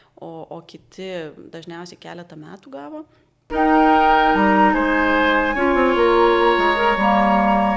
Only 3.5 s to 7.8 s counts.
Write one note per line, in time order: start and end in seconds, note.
3.50 5.54 D#4
3.50 4.34 D#4
3.50 4.73 A#4
3.50 4.34 G5
4.34 4.73 G3
4.34 4.73 A#5
4.73 5.55 G#3
4.73 5.55 C5
4.73 5.95 G#5
5.55 5.74 C#4
5.55 6.75 F4
5.55 7.76 C#5
5.74 5.94 C4
5.95 6.56 A#3
5.95 7.76 A#5
6.58 6.96 G#3
6.75 6.96 A#4
6.96 7.76 G3
6.96 7.76 A#3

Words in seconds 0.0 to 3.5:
o, o kiti dažniausiai keletą metų gavo.